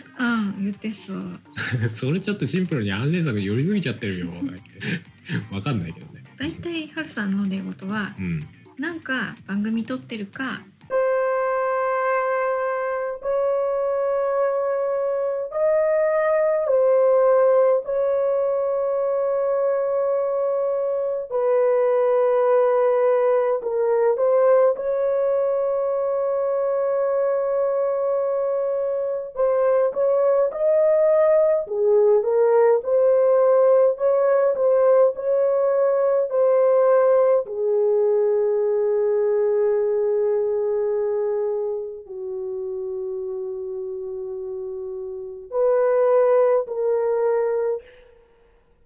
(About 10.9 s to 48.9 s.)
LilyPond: \new Staff \with { instrumentName = "horn" } { \time 4/4 \tempo 4 = 52 c''2 cis''2 | dis''4 c''4 cis''2~ | cis''4 b'2 ais'8 c''8 | cis''1 |
c''8 cis''8 dis''4 gis'8 ais'8 c''4 | cis''8 c''8 cis''4 c''4 gis'4~ | gis'2. fis'4~ | fis'2 b'4 ais'4 | }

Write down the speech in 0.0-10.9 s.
うん、言ってそう。それちょっとシンプルに安全策に寄りすぎちゃってるよ。わかんないけどね。大体、ハルさんの寝言は、うん。なんか番組撮ってるか、